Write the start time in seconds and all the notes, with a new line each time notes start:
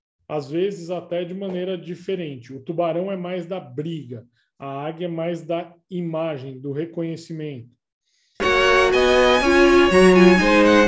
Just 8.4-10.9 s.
8.40 A#3 F#4 C#5 F#5
8.92 B3 D#5 G#5
9.40 C#4 F4 C#5
9.90 F#3 F#4 A#5
10.13 F4 G#5
10.35 G#3 D#4 C5
10.65 F#5